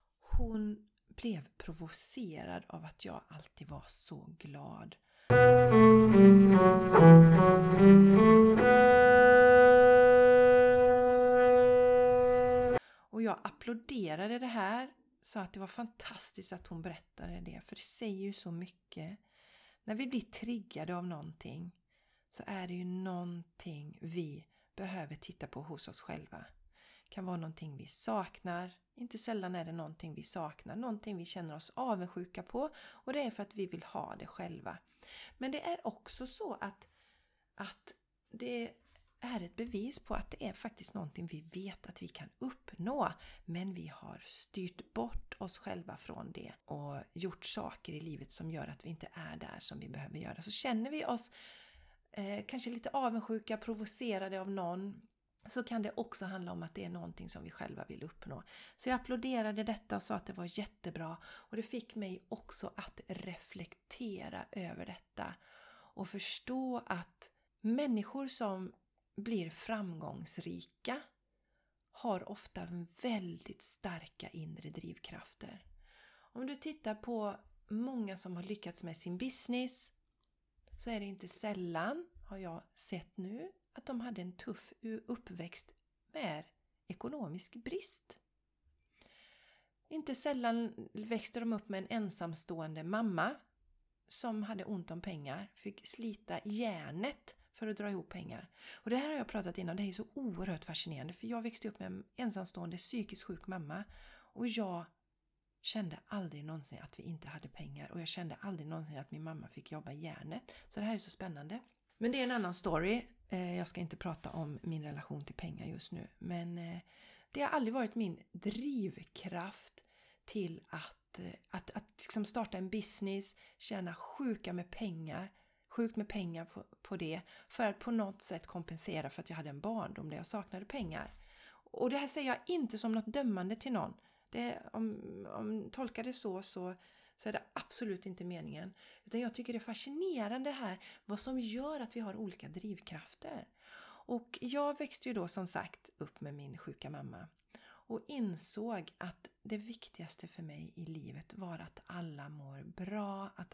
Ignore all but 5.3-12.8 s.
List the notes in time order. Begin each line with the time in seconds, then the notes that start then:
5.30 B3
5.71 A3
6.12 G3
6.53 F#3
6.98 E3
7.35 F#3
7.77 G3
8.16 A3
8.59 B3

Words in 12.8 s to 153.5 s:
Och jag applåderade det här, sa att det var fantastiskt att hon berättade det, för det säger ju så mycket. När vi blir triggade av någonting så är det ju någonting vi behöver titta på hos oss själva. Det kan vara någonting vi saknar. Inte sällan är det någonting vi saknar, någonting vi känner oss avundsjuka på och det är för att vi vill ha det själva. Men det är också så att, att det är ett bevis på att det är faktiskt någonting vi vet att vi kan uppnå. Men vi har styrt bort oss själva från det och gjort saker i livet som gör att vi inte är där som vi behöver göra. Så känner vi oss eh, kanske lite avundsjuka, provocerade av någon så kan det också handla om att det är någonting som vi själva vill uppnå. Så jag applåderade detta och sa att det var jättebra och det fick mig också att reflektera över detta och förstå att människor som blir framgångsrika har ofta väldigt starka inre drivkrafter. Om du tittar på många som har lyckats med sin business så är det inte sällan, har jag sett nu, att de hade en tuff uppväxt med ekonomisk brist. Inte sällan växte de upp med en ensamstående mamma som hade ont om pengar, fick slita järnet för att dra ihop pengar. Och det här har jag pratat innan, det är så oerhört fascinerande för jag växte upp med en ensamstående psykiskt sjuk mamma och jag kände aldrig någonsin att vi inte hade pengar och jag kände aldrig någonsin att min mamma fick jobba järnet. Så det här är så spännande. Men det är en annan story. Eh, jag ska inte prata om min relation till pengar just nu. Men eh, det har aldrig varit min drivkraft till att, eh, att, att liksom starta en business, tjäna sjuka med pengar, sjukt med pengar på, på det för att på något sätt kompensera för att jag hade en barndom där jag saknade pengar. Och det här säger jag inte som något dömande till någon. Det, om, om tolkar det så, så så är det absolut inte meningen. Utan jag tycker det är fascinerande här vad som gör att vi har olika drivkrafter. Och jag växte ju då som sagt upp med min sjuka mamma och insåg att det viktigaste för mig i livet var att alla mår bra, att